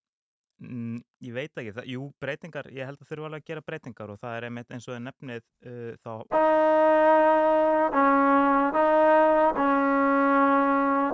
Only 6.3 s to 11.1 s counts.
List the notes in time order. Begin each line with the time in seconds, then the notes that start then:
6.32 D#4
7.92 C#4
8.73 D#4
9.56 C#4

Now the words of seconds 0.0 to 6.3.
mm, ég veit ekki, það, jú, breytingar, ég held að þurfa alveg að gera breytingar og það er einmitt eins og nefnið, uh, þá